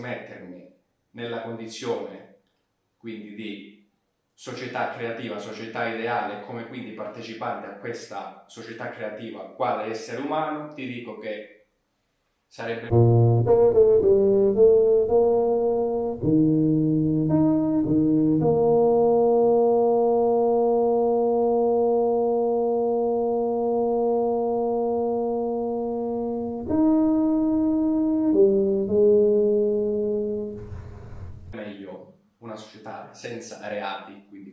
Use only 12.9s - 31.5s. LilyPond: \new Staff \with { instrumentName = "tuba" } { \time 4/4 \tempo 4 = 109 ais,4 ais8 a8 g4 a4 | ais2 dis2 | dis'4 dis4 ais2~ | ais1~ |
ais1~ | ais1~ | ais4 dis'2. | g4 gis2. | }